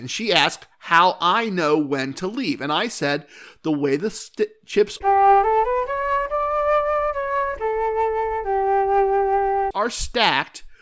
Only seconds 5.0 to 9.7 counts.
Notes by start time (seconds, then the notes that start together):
5.02 G4
5.43 A4
5.64 B4
5.86 C#5
6.29 D5
7.13 C#5
7.59 A4
8.44 G4